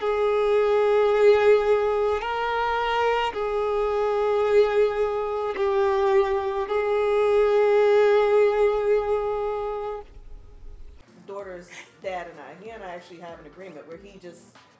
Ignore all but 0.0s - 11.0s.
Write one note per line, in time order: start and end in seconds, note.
0.00 2.21 G#4
2.21 3.32 A#4
3.32 5.55 G#4
5.56 6.67 G4
6.68 10.01 G#4